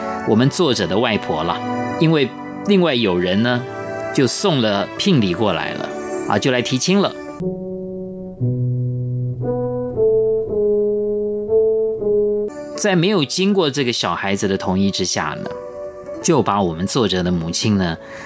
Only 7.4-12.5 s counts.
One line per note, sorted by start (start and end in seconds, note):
7.40 8.39 F#3
8.39 9.41 B2
9.43 9.94 B3
9.95 10.46 A3
10.48 11.47 G#3
11.47 11.98 A3
11.99 12.48 G#3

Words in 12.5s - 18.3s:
在没有经过这个小孩子的同意之下呢，就把我们作者的母亲呢。